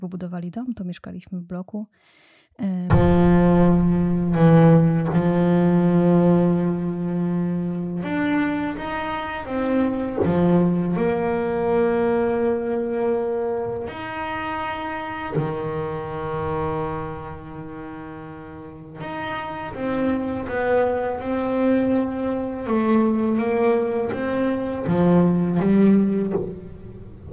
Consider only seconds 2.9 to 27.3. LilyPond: \new Staff \with { instrumentName = "double bass" } { \time 4/4 \tempo 4 = 82 f2 e4 f4~ | f2. d'4 | dis'4 c'4 f4 ais4~ | ais2. dis'4~ |
dis'4 dis2.~ | dis2 dis'4 c'4 | b4 c'2 a4 | ais4 c'4 f4 g4 | }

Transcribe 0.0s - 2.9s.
pobudowali dom, to mieszkaliśmy w bloku. E,